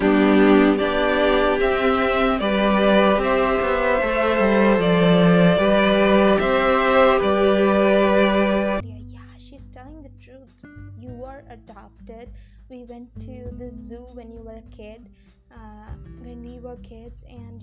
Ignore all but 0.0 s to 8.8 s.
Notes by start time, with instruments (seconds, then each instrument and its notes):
0.00 cello G3, viola B3, violin D4 G4
0.77 cello B3, viola D4, violin G4 D5
1.59 viola C4, cello C4, violin E5
2.39 cello G3, viola G4, violin B4 D5
3.17 cello C4, violin C5 E5
3.61 cello B3
4.01 cello A3, viola A4
4.39 cello G3
4.78 cello F3, violin D5
5.57 cello G3, viola G4, violin B4
6.39 cello C4, violin C5 E5
7.18 cello G3, violin B4 D5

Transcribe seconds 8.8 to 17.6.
me yeah she's telling the truth you were adopted we went to the zoo when you were a kid uh, when we were kids and